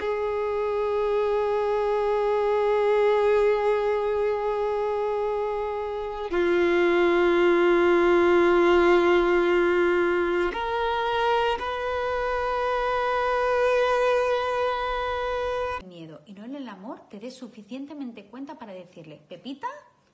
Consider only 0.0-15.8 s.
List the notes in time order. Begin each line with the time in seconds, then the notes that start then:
0.00 G#4
6.30 F4
10.53 A#4
11.59 B4